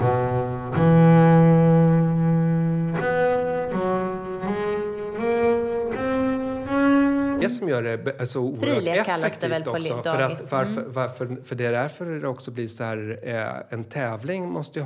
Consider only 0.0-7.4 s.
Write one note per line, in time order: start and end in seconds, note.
0.00 0.74 B2
0.75 2.97 E3
3.00 3.71 B3
3.71 4.45 F#3
4.46 5.18 G#3
5.18 5.92 A#3
5.94 6.66 C4
6.66 7.40 C#4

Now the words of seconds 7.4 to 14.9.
det som gör det alltså, oerhört Frilek kallas det väl på också. För, att, varför, mm. varför, för det är därför det också blir så här, eh, en tävling måste ju